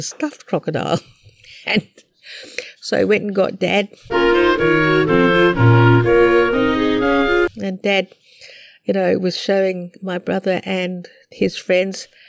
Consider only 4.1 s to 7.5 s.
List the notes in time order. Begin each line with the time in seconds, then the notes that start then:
4.10 A#3 C#4 F4 A#4
4.31 D#4 C5
4.56 D#3 F4 A#4 C#5
4.83 F#4
5.04 F3 C4 A4 C5
5.30 F4
5.53 A#2 C#4 F4 A#4
6.02 A#3 F4 A#4 C#5
6.51 C4 D#4 D#5
6.75 G#4
6.99 C#4 F5
7.27 F4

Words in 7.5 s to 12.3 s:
and dad, you know, was showing my brother and his friends